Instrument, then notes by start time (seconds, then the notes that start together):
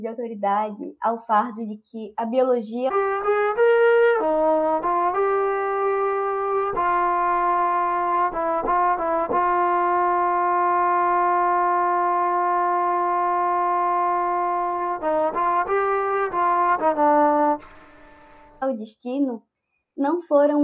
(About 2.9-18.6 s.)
trombone
2.90 G4
3.23 G#4
3.56 A#4
4.19 D#4
4.82 F4
5.13 G4
6.75 F4
8.32 E4
8.66 F4
8.98 E4
9.31 F4
15.01 D#4
15.34 F4
15.67 G4
16.31 F4
16.79 D#4
16.95 D4